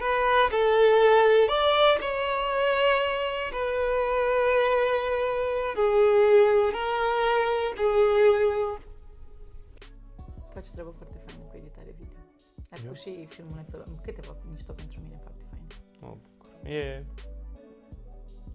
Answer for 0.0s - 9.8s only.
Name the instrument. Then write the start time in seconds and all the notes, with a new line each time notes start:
violin
0.00 B4
0.51 A4
1.48 D5
2.01 C#5
3.52 B4
5.75 G#4
6.73 A#4
7.77 G#4